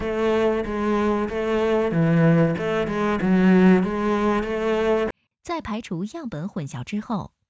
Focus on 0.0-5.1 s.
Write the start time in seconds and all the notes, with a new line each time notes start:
0.00 A3
0.65 G#3
1.29 A3
1.91 E3
2.58 A3
2.87 G#3
3.21 F#3
3.83 G#3
4.43 A3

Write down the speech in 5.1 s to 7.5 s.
在排除样本混淆之后，